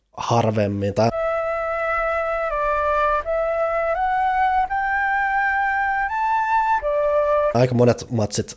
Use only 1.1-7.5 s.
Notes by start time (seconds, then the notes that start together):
1.10 E5
2.50 D5
3.25 E5
3.94 F#5
4.68 G5
6.08 A5
6.81 D5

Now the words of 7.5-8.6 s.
aika monet matsit